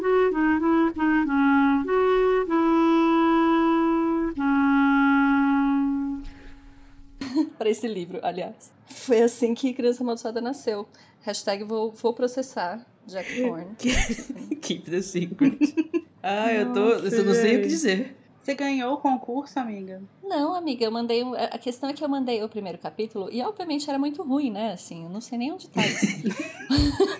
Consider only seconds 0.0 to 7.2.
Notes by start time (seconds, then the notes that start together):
0.00 F#4
0.31 D#4
0.59 E4
0.96 D#4
1.25 C#4
1.84 F#4
2.46 E4
4.36 C#4